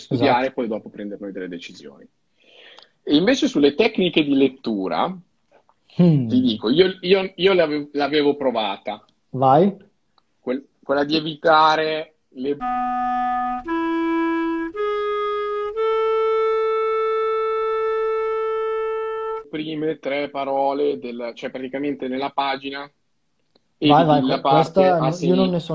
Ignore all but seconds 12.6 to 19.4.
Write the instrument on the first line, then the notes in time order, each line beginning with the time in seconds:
clarinet
12.60 B3
13.65 E4
14.73 G#4
15.73 A4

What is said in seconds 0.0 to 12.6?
studiare esatto. e poi dopo prendere noi delle decisioni. E invece sulle tecniche di lettura, hmm. ti dico, io, io, io l'avevo, l'avevo provata. Vai quella di evitare le